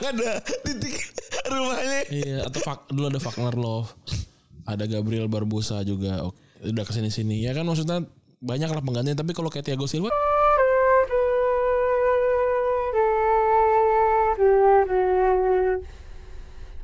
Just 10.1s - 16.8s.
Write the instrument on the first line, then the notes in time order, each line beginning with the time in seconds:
flute
10.10 D5
10.57 C5
11.09 B4
12.93 A4
14.37 G4
14.85 F#4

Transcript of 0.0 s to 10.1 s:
ada titik rumahnya. Iya atau Fak- dulu ada Wagner Love, ada Gabriel Barbosa juga Oke, udah ke sini sini ya kan maksudnya banyak lah penggantian tapi kalau kayak Thiago Silva